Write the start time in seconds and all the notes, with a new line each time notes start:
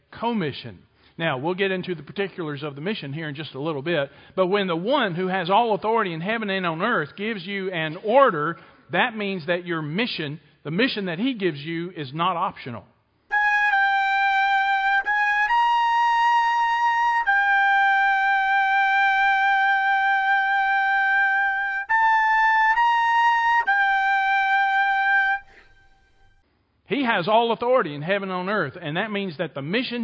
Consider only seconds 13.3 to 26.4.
13.30 G#5
13.71 G5
15.04 G#5
15.48 A#5
17.25 G5
21.89 A5
22.75 A#5
23.66 G5